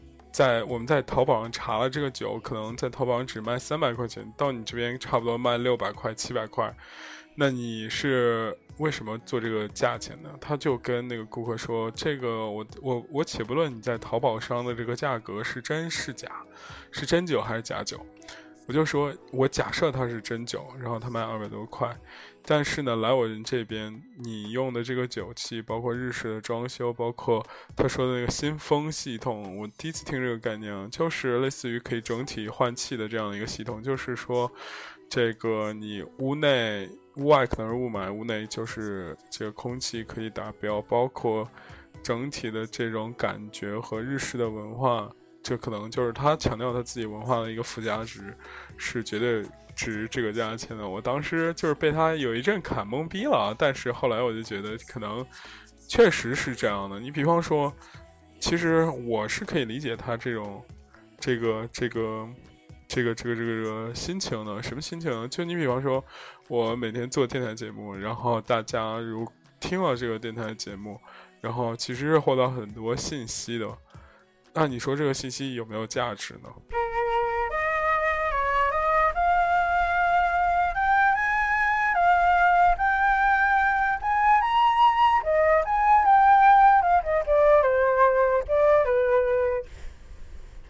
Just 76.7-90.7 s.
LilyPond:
\new Staff \with { instrumentName = "flute" } { \time 4/4 \tempo 4 = 148 ais'2 dis''2 | cis''4 dis''4 f''2~ | f''2 g''4 gis''4~ | gis''4 f''2 g''4~ |
g''2 gis''4 ais''4~ | ais''4 dis''4 gis''4 g''4~ | g''4 f''8 dis''8 d''4 c''4~ | c''4 d''4 b'2 | }